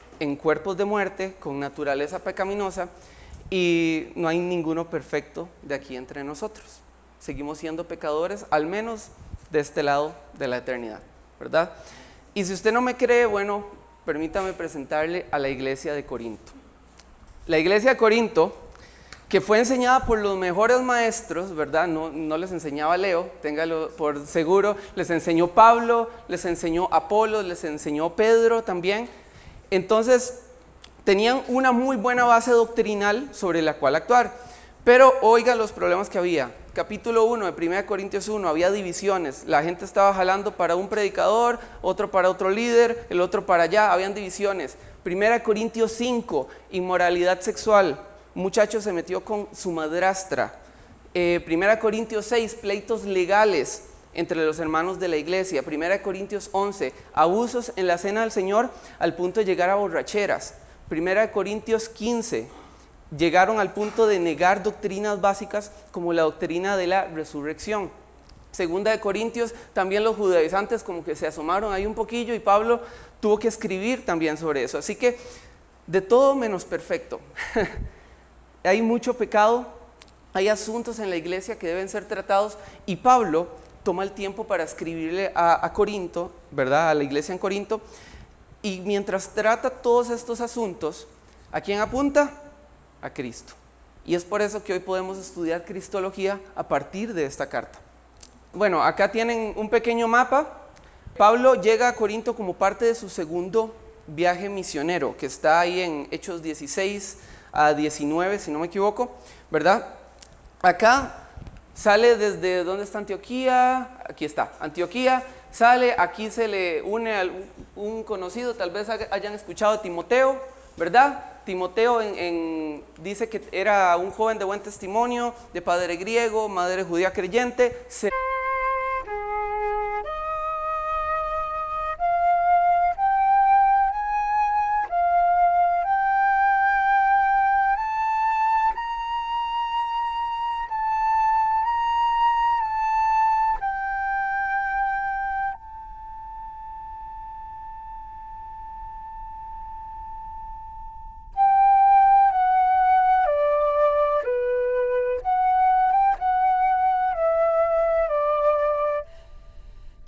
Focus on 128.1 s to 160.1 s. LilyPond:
\new Staff \with { instrumentName = "flute" } { \time 4/4 \tempo 4 = 62 c''4 gis'4 dis''2 | f''4 g''4 gis''4 f''4 | g''2 a''4 ais''4~ | ais''4 a''4 ais''4 a''4 |
g''2 a''2~ | a''1 | g''4 fis''4 d''4 b'4 | fis''8. g''16 fis''4 e''4 d''4 | }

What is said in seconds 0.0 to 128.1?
en cuerpos de muerte, con naturaleza pecaminosa, y no hay ninguno perfecto de aquí entre nosotros. Seguimos siendo pecadores, al menos de este lado de la eternidad, ¿verdad? Y si usted no me cree, bueno, permítame presentarle a la iglesia de Corinto. La iglesia de Corinto, que fue enseñada por los mejores maestros, ¿verdad? No, les enseñaba Leo, téngalo por seguro, les enseñó Pablo, les enseñó Apolo, les enseñó Pedro también. Entonces, tenían una muy buena base doctrinal sobre la cual actuar. Pero oiga los problemas que había. Capítulo 1 de 1 Corintios 1, había divisiones. La gente estaba jalando para un predicador, otro para otro líder, el otro para allá. Habían divisiones. 1 Corintios 5, inmoralidad sexual. Muchacho se metió con su madrastra. Eh, 1 Corintios 6, pleitos legales entre los hermanos de la iglesia. 1 Corintios 11, abusos en la cena del Señor al punto de llegar a borracheras. Primera Corintios 15, llegaron al punto de negar doctrinas básicas como la doctrina de la resurrección. Segunda de Corintios, también los judaizantes como que se asomaron ahí un poquillo y Pablo tuvo que escribir también sobre eso. Así que de todo menos perfecto. hay mucho pecado, hay asuntos en la iglesia que deben ser tratados y Pablo toma el tiempo para escribirle a, Corinto, ¿verdad? A la iglesia en Corinto y mientras trata todos estos asuntos, ¿a quién apunta? A Cristo. Y es por eso que hoy podemos estudiar Cristología a partir de esta carta. Bueno, acá tienen un pequeño mapa. Pablo llega a Corinto como parte de su segundo viaje misionero, que está ahí en Hechos 16 a 19, si no me equivoco, ¿verdad? Acá sale desde, ¿dónde está Antioquía? Aquí está, Antioquía, sale, aquí se le une a un conocido, tal vez hayan escuchado a Timoteo, ¿verdad? Timoteo dice que era un joven de buen testimonio, de padre griego, madre judía creyente, se